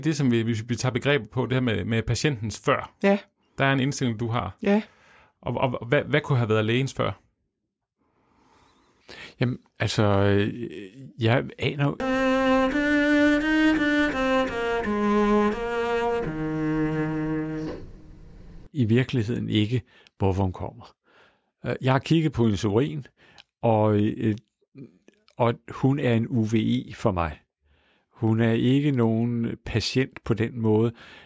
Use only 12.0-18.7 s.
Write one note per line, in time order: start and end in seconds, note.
12.00 12.71 C4
12.72 13.41 D4
13.41 13.76 D#4
13.76 14.12 D4
14.12 14.47 C4
14.48 14.84 A#3
14.85 15.52 G#3
15.52 16.23 A#3
16.25 17.67 D#3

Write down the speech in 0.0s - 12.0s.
i det, som vi, vi tager begreb på, det her med, med patientens før. Ja. Der er en indstilling, du har. Ja. Og, og, og hvad, hvad kunne have været lægens før? Jamen, altså, øh, jeg aner